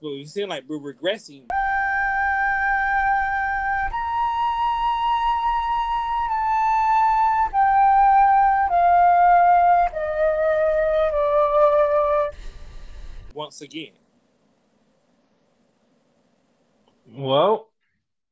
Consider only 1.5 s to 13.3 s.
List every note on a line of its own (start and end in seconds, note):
1.50 3.90 G5
3.90 6.28 A#5
6.28 7.48 A5
7.52 8.69 G5
8.69 9.89 F5
9.92 11.11 D#5
11.11 12.31 D5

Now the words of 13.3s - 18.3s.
once again. Well,